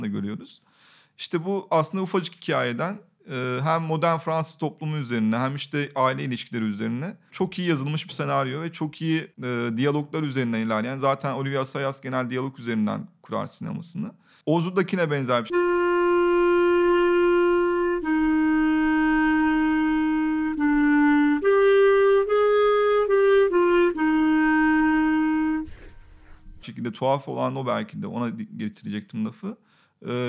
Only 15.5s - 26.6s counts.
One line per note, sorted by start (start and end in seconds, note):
15.50 18.01 F4
18.01 20.55 D#4
20.56 21.40 D4
21.41 22.26 G4
22.26 23.07 G#4
23.07 23.49 G4
23.49 23.92 F4
23.94 25.63 D#4